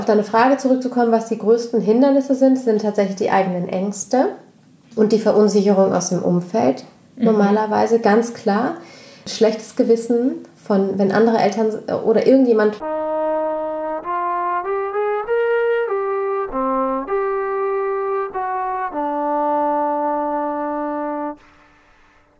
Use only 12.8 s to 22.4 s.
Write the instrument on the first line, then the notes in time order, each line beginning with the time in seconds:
trombone
12.80 D#4
14.03 F4
14.64 G4
14.93 G#4
15.27 A#4
15.87 G4
16.51 C4
17.07 G4
18.33 F#4
18.92 D4